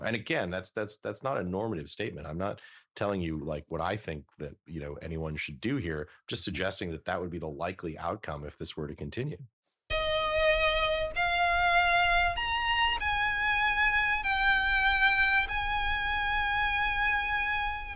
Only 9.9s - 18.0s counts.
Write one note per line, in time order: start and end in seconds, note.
9.90 11.11 D#5
11.15 12.35 F5
12.35 12.97 A#5
13.00 14.23 G#5
14.23 15.47 G5
15.48 17.95 G#5